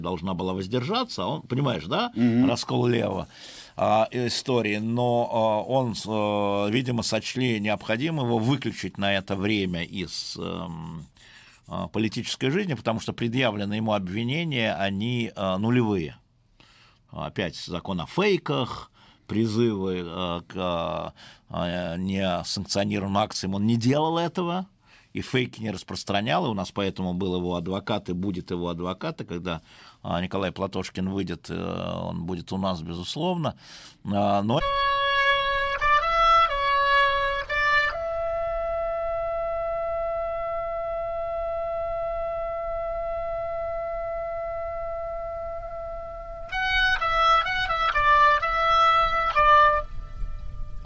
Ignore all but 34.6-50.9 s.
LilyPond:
\new Staff \with { instrumentName = "oboe" } { \time 4/4 \tempo 4 = 126 cis''2~ cis''8 d''8 e''4 | cis''2 d''4 e''4~ | e''1~ | e''1~ |
e''1~ | e''1~ | e''4 fis''4 e''4 fis''8 e''8 | d''4 e''2 d''4 | }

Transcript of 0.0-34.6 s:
должна была воздержаться, он, понимаешь, да, mm-hmm. раскол лево истории, но он, видимо, сочли необходимо его выключить на это время из эм, а, политической жизни, потому что предъявленные ему обвинения, они а, нулевые. Опять закон о фейках, призывы а, к несанкционированным акциям, он не делал этого, и фейки не распространял, и у нас поэтому был его адвокат, и будет его адвокат, и когда Николай Платошкин выйдет, э, он будет у нас, безусловно. Но